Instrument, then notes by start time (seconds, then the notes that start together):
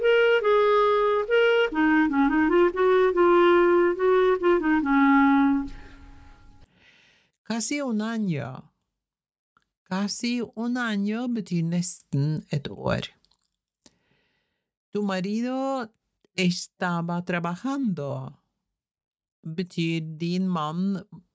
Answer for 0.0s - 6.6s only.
clarinet
0.00 A#4
0.41 G#4
1.27 A#4
1.71 D#4
2.09 C#4
2.28 D#4
2.49 F4
2.73 F#4
3.13 F4
3.95 F#4
4.40 F4
4.60 D#4
4.81 C#4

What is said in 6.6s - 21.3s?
Casi un año. Casi un año betyr nesten et år. Tu marido estaba trabajando. Betyr din mann